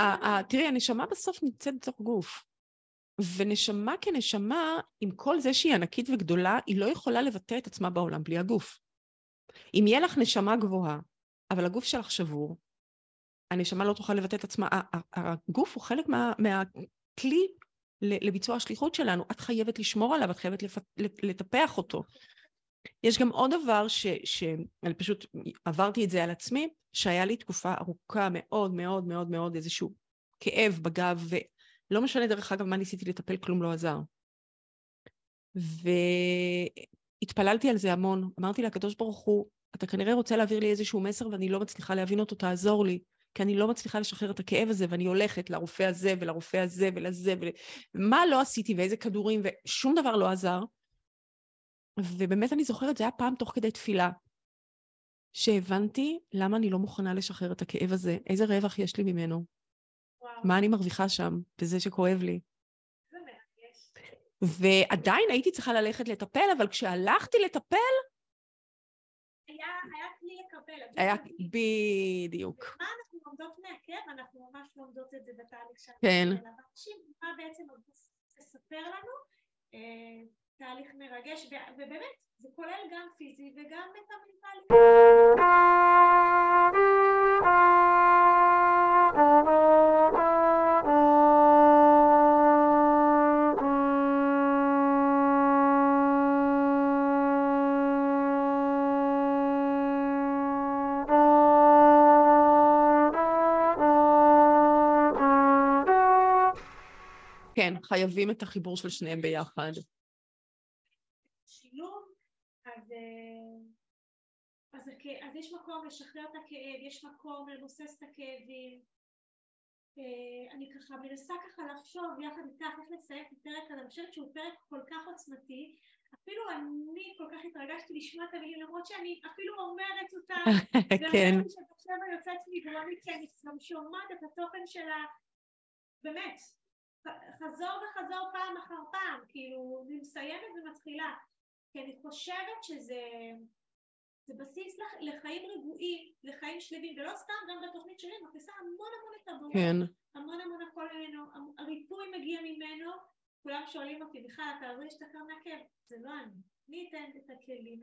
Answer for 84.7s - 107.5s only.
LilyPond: \new Staff \with { instrumentName = "trombone" } { \time 4/4 \tempo 4 = 88 ais4 f'2 g'4 | f'2~ f'8 d'8 dis'4 | e'4 d'2.~ | d'4 cis'2.~ |
cis'1~ | cis'1 | d'2. e'4 | d'2 cis'4 fis'4 | }